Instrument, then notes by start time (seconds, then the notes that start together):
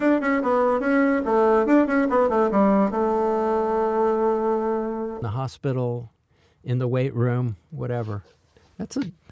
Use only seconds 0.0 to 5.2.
bassoon
0.00 D4
0.21 C#4
0.42 B3
0.80 C#4
1.25 A3
1.66 D4
1.86 C#4
2.09 B3
2.29 A3
2.51 G3
2.90 A3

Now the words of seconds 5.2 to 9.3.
the hospital, in the weight room, whatever. That's a